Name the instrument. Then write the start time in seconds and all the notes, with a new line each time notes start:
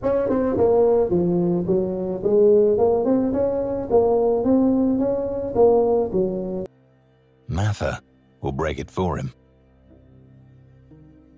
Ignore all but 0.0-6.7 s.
tuba
0.03 C#4
0.29 C4
0.57 A#3
1.10 F3
1.66 F#3
2.23 G#3
2.78 A#3
3.04 C4
3.33 C#4
3.90 A#3
4.44 C4
4.98 C#4
5.55 A#3
6.12 F#3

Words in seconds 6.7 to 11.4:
Mather will break it for him.